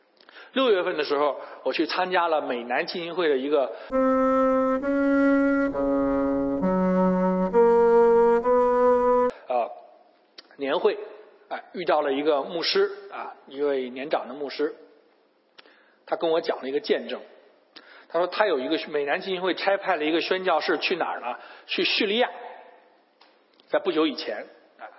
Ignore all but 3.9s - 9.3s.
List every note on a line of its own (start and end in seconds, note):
3.90 4.80 C4
4.80 5.70 C#4
5.71 6.60 C#3
6.60 7.50 F#3
7.52 8.41 A#3
8.41 9.30 B3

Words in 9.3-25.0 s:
呃年会，啊，遇到了一个牧师啊，一位年长的牧师，他跟我讲了一个见证。他说他有一个美南基金会差派了一个宣教士去哪儿呢？去叙利亚，在不久以前啊，